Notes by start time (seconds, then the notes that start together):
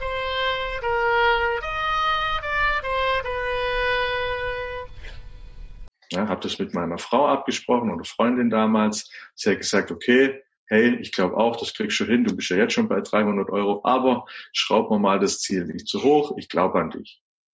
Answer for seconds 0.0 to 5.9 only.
0.00 C5
0.81 A#4
1.61 D#5
2.41 D5
2.82 C5
3.24 B4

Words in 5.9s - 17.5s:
Ja, habe das mit meiner Frau abgesprochen oder Freundin damals. Sie hat gesagt, okay, hey, ich glaube auch, das kriegst du hin. Du bist ja jetzt schon bei 300 Euro, aber schraub mir mal das Ziel nicht zu hoch. Ich glaube an dich.